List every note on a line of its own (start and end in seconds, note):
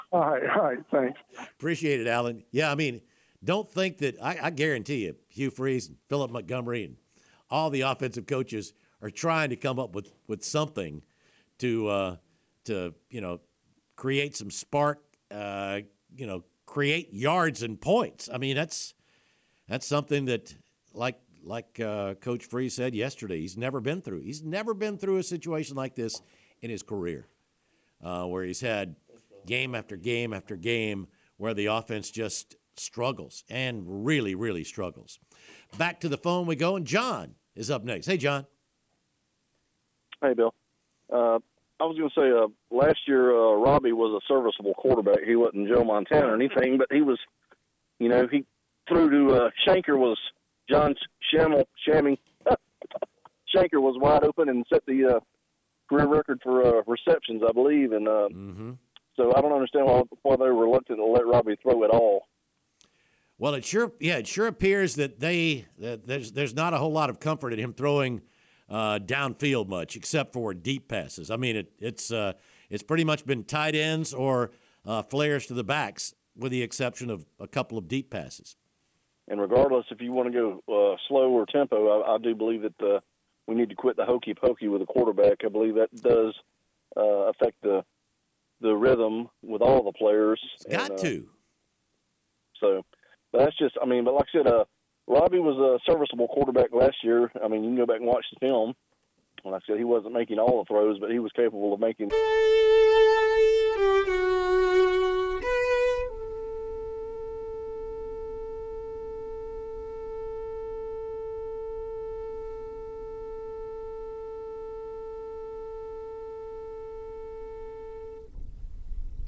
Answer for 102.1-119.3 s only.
102.10 103.76 A4
103.76 104.07 G4
104.07 105.41 F#4
105.42 106.08 B4
106.08 118.25 A4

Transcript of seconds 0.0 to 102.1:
All right. All right. Thanks. Appreciate it, Alan. Yeah. I mean, don't think that I, I guarantee you, Hugh Freeze and Philip Montgomery and all the offensive coaches are trying to come up with, with something to uh, to you know create some spark, uh, you know, create yards and points. I mean, that's that's something that like like uh, Coach Freeze said yesterday, he's never been through. He's never been through a situation like this in his career, uh, where he's had game after game after game where the offense just struggles and really, really struggles. Back to the phone we go, and John is up next. Hey, John. Hey, Bill. Uh, I was going to say, uh, last year uh, Robbie was a serviceable quarterback. He wasn't Joe Montana or anything, but he was, you know, he threw to uh, Shenker was John Shamel Shammy Shenker was wide open and set the uh, career record for uh, receptions, I believe. And uh, mm-hmm. so I don't understand why, why they were reluctant to let Robbie throw at all. Well, it sure yeah, it sure appears that they that there's there's not a whole lot of comfort in him throwing uh, downfield much, except for deep passes. I mean, it, it's uh, it's pretty much been tight ends or uh, flares to the backs, with the exception of a couple of deep passes. And regardless, if you want to go uh, slow or tempo, I, I do believe that uh, we need to quit the hokey pokey with the quarterback. I believe that does uh, affect the the rhythm with all the players. It's got and, to. So but that's just, I mean, but like I said, uh, Robbie was a serviceable quarterback last year. I mean, you can go back and watch the film. Like I said, he wasn't making all the throws, but he was capable of making